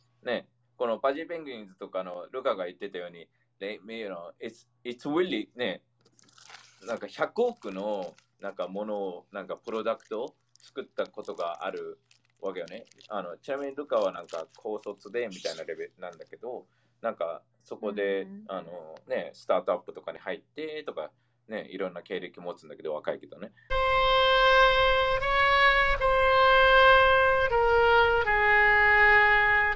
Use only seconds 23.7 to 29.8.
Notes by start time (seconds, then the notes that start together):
23.70 C5
25.20 C#5
26.00 C5
27.50 A#4
28.25 G#4